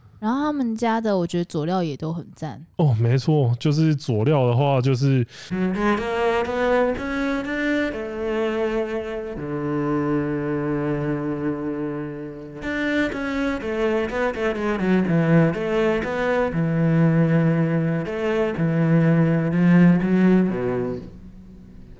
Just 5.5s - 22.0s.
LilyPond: \new Staff \with { instrumentName = "cello" } { \time 4/4 \tempo 4 = 124 fis8 gis8 ais4 b4 cis'4 | d'4 a2. | d1~ | d2~ d8. d'4 cis'16~ |
cis'8. a4 b8 a8 gis8 fis8 e16~ | e8. a4 b4 e4~ e16~ | e2 a4 e4~ | e4 f4 fis4 b,4 | }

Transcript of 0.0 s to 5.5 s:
然后他们家的我觉得佐料也都很赞哦，没错，就是佐料的话，就是